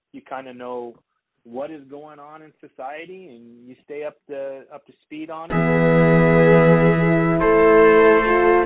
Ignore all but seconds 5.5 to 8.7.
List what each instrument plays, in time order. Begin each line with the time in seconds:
5.50 cello E3, horn B3, viola G#4, trumpet E5
6.97 horn E4
7.40 cello A3, viola A4, trumpet C5
8.25 horn F4